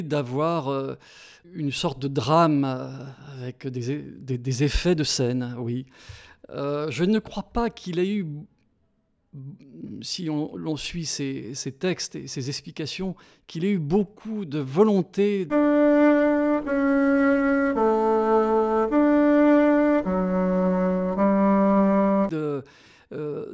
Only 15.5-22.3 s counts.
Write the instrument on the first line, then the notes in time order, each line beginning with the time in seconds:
bassoon
15.50 D4
16.65 C#4
17.74 A3
18.90 D4
20.04 F#3
21.16 G3